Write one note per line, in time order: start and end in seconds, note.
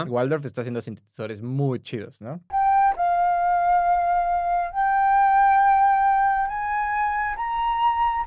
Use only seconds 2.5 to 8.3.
2.50 2.94 G5
2.95 4.70 F5
4.70 6.47 G5
6.47 7.35 G#5
7.36 8.24 A#5